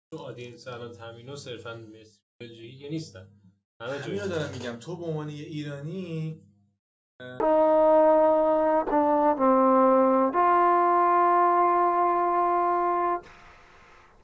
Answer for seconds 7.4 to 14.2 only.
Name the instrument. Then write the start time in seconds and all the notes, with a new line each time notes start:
trombone
7.40 D#4
8.90 D4
9.36 C4
10.33 F4